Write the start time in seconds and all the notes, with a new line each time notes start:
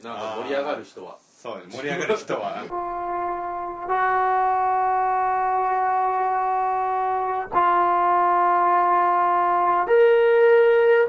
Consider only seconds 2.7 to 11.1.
2.70 F4
3.88 F#4
7.53 F4
9.87 A#4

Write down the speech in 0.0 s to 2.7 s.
なんか盛り上がる人はそうです盛り上がる人は。